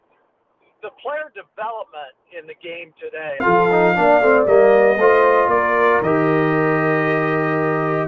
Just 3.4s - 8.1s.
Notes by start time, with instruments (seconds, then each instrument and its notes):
3.40 tuba F3, trombone F4, horn A4, trumpet F5
3.71 trombone D#4
3.95 tuba A#3, trombone D4, horn D5
4.20 tuba A3, trombone C4
4.46 tuba G3, trombone A#3, trumpet D#5
4.98 tuba A3, trombone F4, horn C5
5.48 tuba A#3, horn A#4, trumpet D5
6.01 tuba D#3, trombone G4, trumpet D#5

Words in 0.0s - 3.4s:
the player development in the game today.